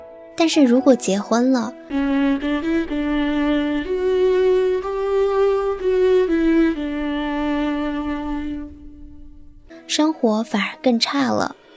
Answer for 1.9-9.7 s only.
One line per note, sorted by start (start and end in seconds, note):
1.90 2.38 C#4
2.41 2.62 D4
2.62 2.86 E4
2.89 3.85 D4
3.85 4.82 F#4
4.82 5.78 G4
5.80 6.27 F#4
6.27 6.75 E4
6.75 8.68 D4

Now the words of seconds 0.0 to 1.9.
但是如果结婚了，